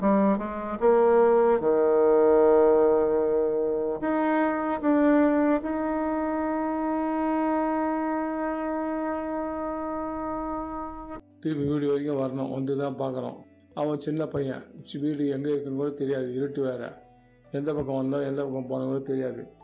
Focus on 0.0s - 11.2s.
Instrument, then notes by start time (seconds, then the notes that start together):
bassoon
0.00 G3
0.38 G#3
0.80 A#3
1.60 D#3
4.00 D#4
4.81 D4
5.61 D#4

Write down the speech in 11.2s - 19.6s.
திருப்பி வீடு வரைக்கும் வரணும். வந்து தான் பார்க்கணும். அவன் சின்ன பையன். வீடு எங்கே இருக்குன்னு கூட தெரியாது. இருட்டு வேற. எந்த பக்கம் வந்தோம் எந்த பக்கம் போனோம் கூட தெரியாது.